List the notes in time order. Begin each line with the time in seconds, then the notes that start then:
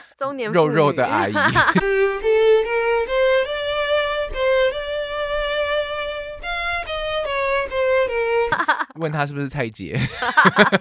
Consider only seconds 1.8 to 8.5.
1.80 G4
2.22 A4
2.64 A#4
3.07 C5
3.45 D5
4.34 C5
4.71 D5
6.42 F5
6.86 D#5
7.25 C#5
7.70 C5
8.08 A#4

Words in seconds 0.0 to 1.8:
中年肉肉的阿姨，